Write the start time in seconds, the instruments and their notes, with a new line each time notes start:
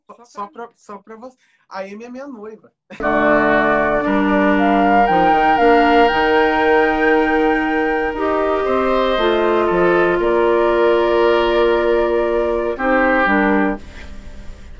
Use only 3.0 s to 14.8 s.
3.00 bassoon D3, clarinet A3, oboe F#4, flute D5
4.00 bassoon G3, clarinet D4, oboe A#4
4.58 flute F5
5.06 bassoon F3, clarinet D#4, flute G5
5.31 bassoon D#3
5.57 bassoon A#3, clarinet D4, flute F5
6.08 bassoon D#3, clarinet D#4, flute G5
8.13 bassoon D#4, clarinet G4, flute D#5
8.64 bassoon C4, oboe C5
9.17 bassoon A3, clarinet F4
9.66 bassoon F3, oboe A4
10.19 bassoon A#3, oboe A#4, flute D5
12.76 bassoon C4, clarinet D#4, oboe G4, flute C5
13.24 bassoon G3, clarinet D4, flute A#4